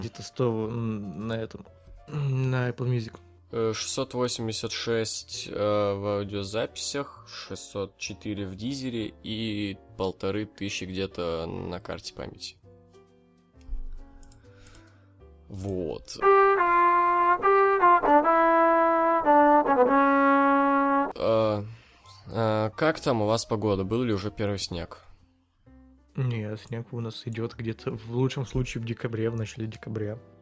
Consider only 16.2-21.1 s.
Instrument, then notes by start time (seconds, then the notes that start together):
trombone
16.21 G4
16.57 F4
17.42 G4
17.80 F4
18.06 D4
18.23 E4
19.24 D4
19.66 C#4
19.75 B3
19.86 C#4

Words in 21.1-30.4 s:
Э, э, как там у вас погода? Был ли уже первый снег? Не, снег у нас идет где-то в лучшем случае в декабре, в начале декабря.